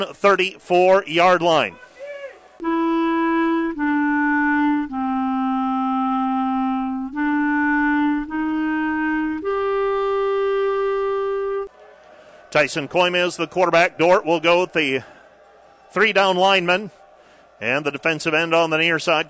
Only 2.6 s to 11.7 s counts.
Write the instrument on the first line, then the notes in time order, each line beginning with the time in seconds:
clarinet
2.60 E4
3.74 D4
4.88 C4
7.13 D4
8.27 D#4
9.41 G4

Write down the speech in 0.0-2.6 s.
34 yard line.